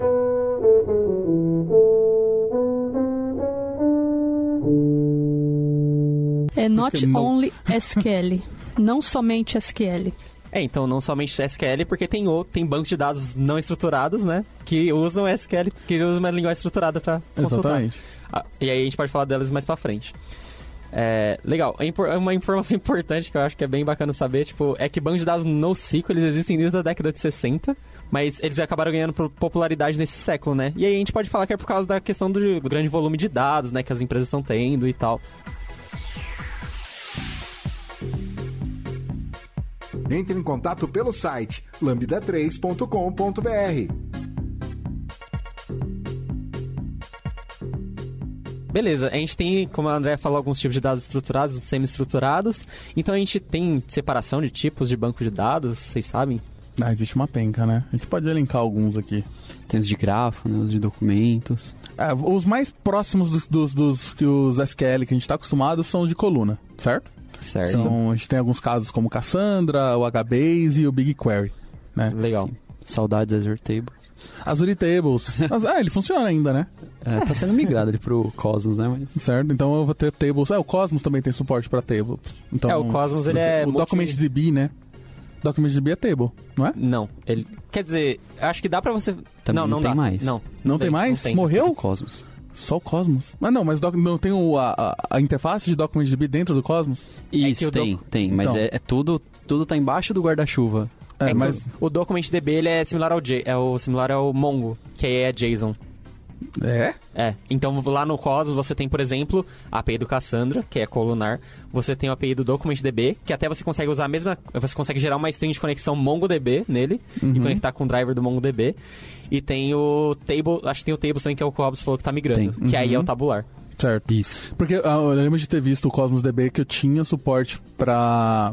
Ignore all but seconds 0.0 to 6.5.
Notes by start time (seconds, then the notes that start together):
0.00 B3
0.61 A3
0.86 G#3
1.05 F#3
1.24 E3
1.70 A3
2.50 B3
2.93 C4
3.38 C#4
3.77 D4
4.63 D3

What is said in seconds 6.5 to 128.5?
É not é only SQL, não somente SQL. É, então não somente SQL, porque tem outro, tem bancos de dados não estruturados, né? Que usam SQL, que usam uma linguagem estruturada para consultar. Exatamente. Ah, e aí a gente pode falar delas mais para frente. É, legal, é uma informação importante que eu acho que é bem bacana saber, tipo, é que bancos de dados NoSQL, eles existem desde a década de 60, mas eles acabaram ganhando popularidade nesse século, né? E aí a gente pode falar que é por causa da questão do grande volume de dados, né, que as empresas estão tendo e tal. Entre em contato pelo site lambda3.com.br. beleza, a gente tem, como a André falou, alguns tipos de dados estruturados e semi-estruturados. Então a gente tem separação de tipos de banco de dados, vocês sabem? Ah, existe uma penca, né? A gente pode elencar alguns aqui. Tem os de grafo, né? Os de documentos. É, os mais próximos dos, dos, dos que os SQL que a gente está acostumado são os de coluna, certo? Certo. Então a gente tem alguns casos como Cassandra, o HBase e o BigQuery. Né? Legal. Sim. Saudades Azure Tables. Azure Tables. Mas, ah, ele funciona ainda, né? É, tá sendo migrado ali pro Cosmos, né? Mas... Certo, então eu vou ter tables. É, o Cosmos também tem suporte para tables. Então, é, o Cosmos ele é. O multi... DocumentDB, né? DocumentDB é table, não é? Não. Ele, quer dizer, acho que dá pra você. Também não, não, não tem dá. mais. Não. Não tem, mais? Não tem. Morreu? O Cosmos. Só o Cosmos. Mas não, mas doc, não tem o, a, a, interface de DocumentDB dentro do Cosmos? Isso, É tem, doc- tem. Mas Então. é, é tudo, tudo tá embaixo do guarda-chuva. É, É, mas. o DocumentDB ele é similar ao J, é o similar ao Mongo, que aí é JSON. É? É, então lá no Cosmos você tem, por exemplo, a API do Cassandra, que é colunar. Você tem a API do DocumentDB, que até você consegue usar a mesma... Você consegue gerar uma string de conexão MongoDB nele e conectar com o driver do MongoDB. E tem o Table... Acho que tem o Table também, que é o que o Robson falou que tá migrando. Tem. Que aí é o tabular. Certo. Isso. Porque ah, eu lembro de ter visto o Cosmos DB que eu tinha suporte pra.